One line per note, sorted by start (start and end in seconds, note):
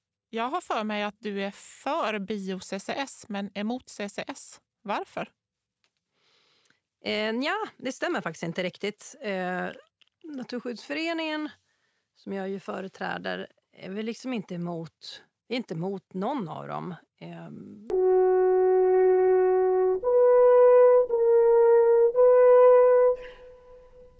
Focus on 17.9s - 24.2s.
17.90 20.01 F#4
20.02 21.08 B4
21.09 22.14 A#4
22.14 23.19 B4